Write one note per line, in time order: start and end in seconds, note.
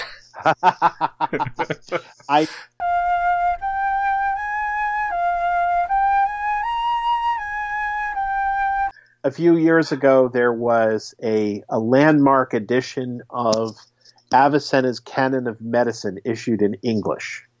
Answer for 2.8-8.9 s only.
2.80 3.56 F5
3.60 4.35 G5
4.35 5.11 G#5
5.11 5.87 F5
5.88 6.25 G5
6.25 6.63 G#5
6.63 7.38 A#5
7.38 8.14 G#5
8.14 8.90 G5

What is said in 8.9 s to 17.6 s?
a few years ago there was a a landmark edition of Avicenna's Canon of Medicine issued in English